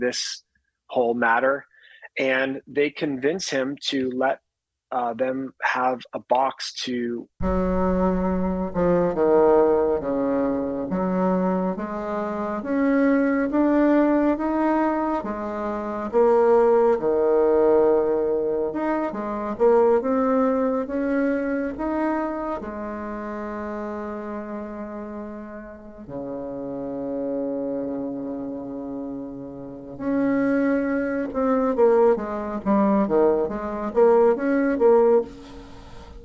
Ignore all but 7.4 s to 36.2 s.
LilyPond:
\new Staff \with { instrumentName = "bassoon" } { \time 4/4 \tempo 4 = 69 fis4. f8 dis4 cis4 | fis4 gis4 cis'4 d'4 | dis'4 gis4 ais4 dis4~ | dis4 dis'8 gis8 ais8 c'4 cis'8~ |
cis'8 dis'4 gis2~ gis8~ | gis4. cis2~ cis8~ | cis2 cis'4. c'8 | ais8 gis8 g8 dis8 gis8 ais8 cis'8 ais8 | }